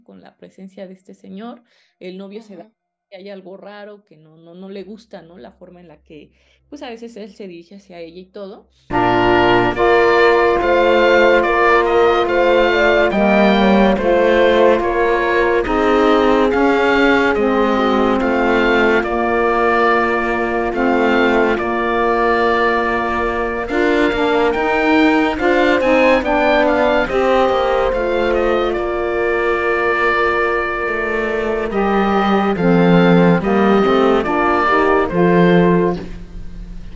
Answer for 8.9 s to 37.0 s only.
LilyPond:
<<
  \new Staff \with { instrumentName = "oboe" } { \time 4/4 \tempo 4 = 71 ais'4 d''4 f''4 d''8 dis''8 | f''4 g''4 c''4 cis''4 | dis''4 f''4 dis''4 f''4 | d''2 f''4 d''4~ |
d''4. f''4 g''4 f''8 | gis''8 g''8 f''8 dis''4 f''8 dis''8 d''8~ | d''2. dis''4 | f''4 dis''4 d''4 c''4 | }
  \new Staff \with { instrumentName = "horn" } { \time 4/4 f'4 ais'4 c''4 ais'4 | c''8 d''8 dis''8 cis''8 c''4 ais'4 | gis'2~ gis'8 fis'8 f'4~ | f'1~ |
f'4. ais'2 c''8~ | c''8 d''4 c''2 ais'8~ | ais'1 | a'4 g'4 f'8 g'8 a'4 | }
  \new Staff \with { instrumentName = "saxophone" } { \time 4/4 d'4 f'2.~ | f'4 ais4 f'2 | dis'4 cis'4 c'2 | ais2 c'4 ais4~ |
ais4. f'8 d'8 dis'4 f'8 | dis'8 d'4 g'4 f'4.~ | f'2. g'4 | c'4 ais8 c'8 d'8 dis'8 f'4 | }
  \new Staff \with { instrumentName = "cello" } { \time 4/4 ais,4 ais4 a4 ais4 | a4 g4 a4 ais4 | c'4 cis'4 gis4 a4 | ais2 a4 ais4~ |
ais4. d'8 ais8 dis'4 d'8 | c'8 b4 c'8 ais8 a4 ais8~ | ais2 a4 g4 | f4 g8 a8 ais4 f4 | }
>>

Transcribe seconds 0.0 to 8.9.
Con la presencia de este señor, el novio se da que hay algo raro, que no, no, no le gusta, ¿no? La forma en la que, pues a veces él se dirige hacia ella y todo,